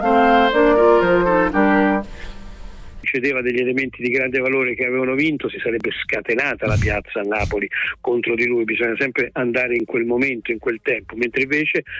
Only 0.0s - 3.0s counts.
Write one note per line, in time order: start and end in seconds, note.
0.00 0.50 A3
0.00 0.51 C4
0.00 0.75 C5
0.00 0.50 F5
0.52 1.00 A#3
0.52 0.76 D4
0.52 1.01 D5
0.75 1.25 F4
0.75 1.24 A#4
1.00 1.50 F3
1.00 1.51 C5
1.24 1.50 D#4
1.24 1.49 A4
1.50 2.04 G3
1.50 2.00 D4
1.50 2.02 G4
1.50 2.03 A#4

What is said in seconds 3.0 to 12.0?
cedeva degli elementi di grande valore che avevano vinto si sarebbe scatenata la piazza a Napoli contro di lui, bisogna sempre andare in quel momento, in quel tempo, mentre invece